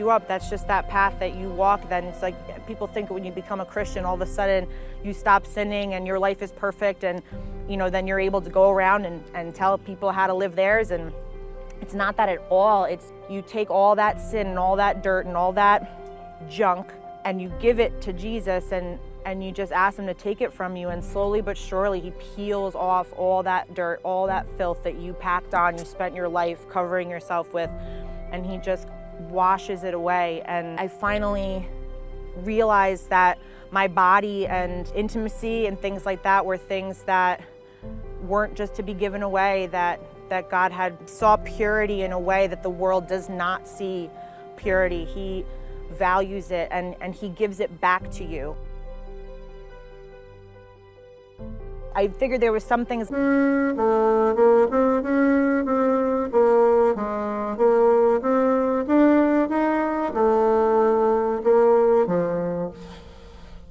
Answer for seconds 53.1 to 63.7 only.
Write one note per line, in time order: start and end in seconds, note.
53.10 53.74 C#4
53.76 54.35 A3
54.35 54.67 A#3
54.70 55.02 C4
55.02 55.65 C#4
55.65 56.29 C4
56.31 56.95 A#3
56.95 57.57 G#3
57.57 58.21 A#3
58.21 58.85 C4
58.87 59.49 D4
59.49 60.13 D#4
60.14 61.41 A3
61.43 62.06 A#3
62.06 62.70 F3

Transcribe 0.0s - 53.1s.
you up. That's just that path that you walk. Then it's like people think when you become a christian all of a sudden you stop sinning and your life is perfect and you know then you're able to go around and, and tell people how to live theirs. And it's not that at all. It's you take all that sin and all that dirt and all that junk and you give it to jesus and and you just ask him to take it from you and slowly but surely he peels off all that dirt all that filth that you packed on you spent your life covering yourself with and he just washes it away. And i finally realized that my body and intimacy and things like that were things that weren't just to be given away that that god had saw purity in a way that the world does not see purity. He values it and and he gives it back to you I figured there was some things